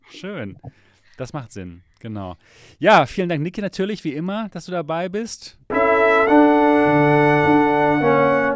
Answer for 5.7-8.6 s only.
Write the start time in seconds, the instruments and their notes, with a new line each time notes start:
5.70 tuba C#4, trombone E4, horn A4, trumpet E5
6.26 trombone D4, tuba D4, trumpet F#5
6.85 tuba D3
7.44 tuba D4
8.00 tuba A#3, trombone C#4, horn C#5